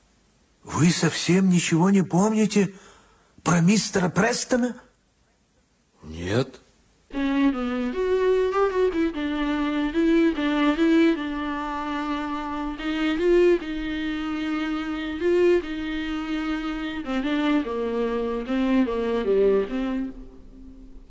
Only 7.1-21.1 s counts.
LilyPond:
\new Staff \with { instrumentName = "viola" } { \time 4/4 \tempo 4 = 148 cis'4 b4 fis'4. g'8 | fis'8 e'8 d'2 e'4 | d'4 e'4 d'2~ | d'2 dis'4 f'4 |
dis'1 | f'4 dis'2.~ | dis'8 c'8 d'4 ais2 | c'4 ais4 g4 c'4 | }